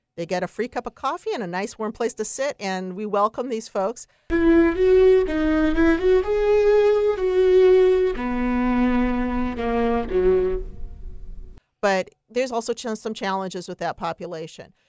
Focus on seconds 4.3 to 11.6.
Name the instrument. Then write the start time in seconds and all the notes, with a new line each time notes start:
viola
4.30 E4
4.76 F#4
5.27 D#4
5.75 E4
5.98 F#4
6.23 G#4
7.17 F#4
8.16 B3
9.57 A#3
10.10 F#3